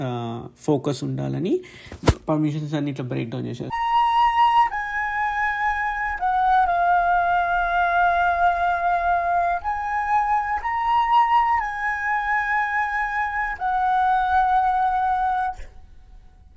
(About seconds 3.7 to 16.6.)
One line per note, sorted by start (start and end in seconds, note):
3.70 4.68 A#5
4.71 6.18 G#5
6.19 6.66 F#5
6.66 9.61 F5
9.61 10.59 G#5
10.62 11.60 A#5
11.60 13.56 G#5
13.59 15.55 F#5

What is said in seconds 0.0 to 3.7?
ఫోకస్ ఉండాలని పర్మిషన్స్ అన్ని ఇట్లా బ్రేక్ డౌన్ చేశారు.